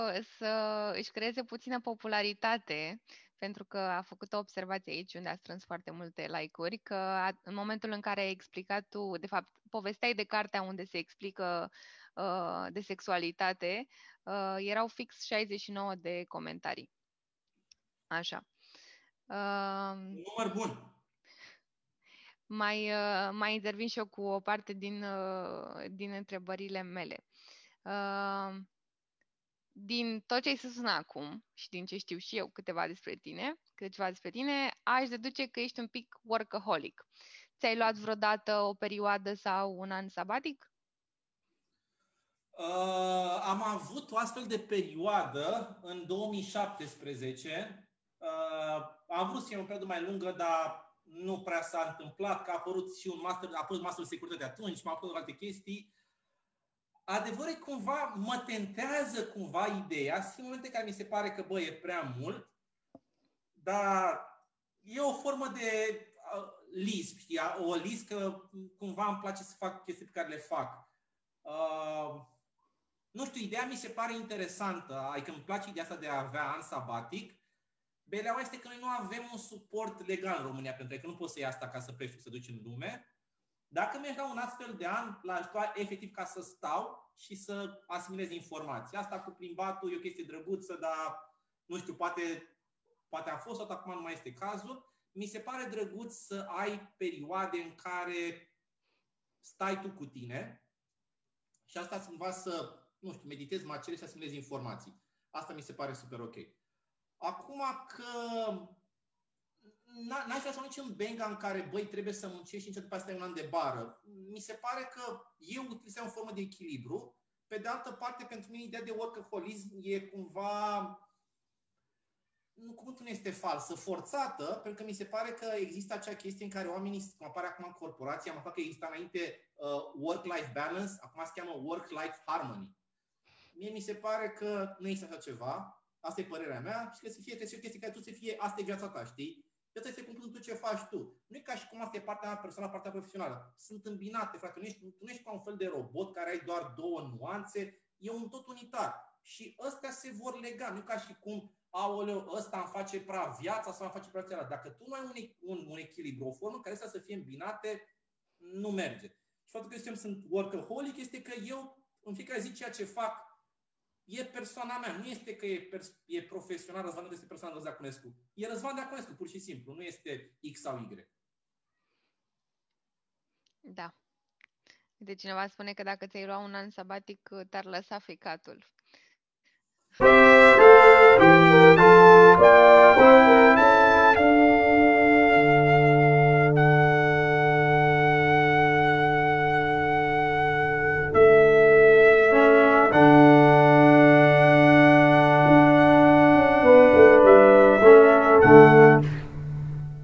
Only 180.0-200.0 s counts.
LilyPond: <<
  \new Staff \with { instrumentName = "trumpet" } { \time 4/4 \tempo 4 = 101 e''4 f''4 g''4 a''4 | g''2 a''4 f''4~ | f''2. fis''4~ | fis''1~ |
fis''2~ fis''8. e''4~ e''16~ | e''4.~ e''16 fis''2~ fis''16~ | fis''1~ | fis''4 e''2 fis''4 | }
  \new Staff \with { instrumentName = "horn" } { \time 4/4 c''2~ c''8 ais'8 a'4 | d''4 c''8 ais'8 a'2~ | a'1~ | a'1~ |
a'1~ | a'1~ | a'1 | b'2 a'2 | }
  \new Staff \with { instrumentName = "trombone" } { \time 4/4 g'4 a'4 g'4 f'4~ | f'4 e'2 d'4~ | d'1~ | d'1~ |
d'1~ | d'8. cis'4 d'2~ d'16~ | d'1~ | d'2 cis'4 a4 | }
  \new Staff \with { instrumentName = "tuba" } { \time 4/4 c'4 a4 e4 f4 | ais4 c'4 cis'4 d'4~ | d'4 d2.~ | d1~ |
d2~ d8. a4~ a16~ | a4.~ a16 d2~ d16~ | d2 d'4. cis'8 | b8 a8 g4 a4 d4 | }
>>